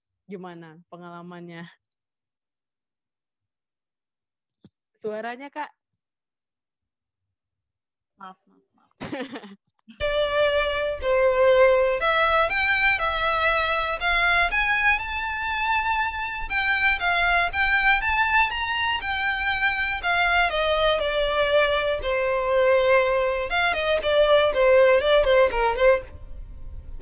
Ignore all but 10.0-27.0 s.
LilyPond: \new Staff \with { instrumentName = "violin" } { \time 4/4 \tempo 4 = 120 d''2 c''2 | e''4 g''4 e''2 | f''4 gis''4 a''2~ | a''4 g''4 f''4 g''4 |
a''4 ais''4 g''2 | f''4 dis''4 d''2 | c''2. f''8 dis''8 | d''4 c''4 d''8 c''8 ais'8 c''8 | }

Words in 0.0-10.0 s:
Gimana pengalamannya? Suaranya Kak? Maaf, maaf,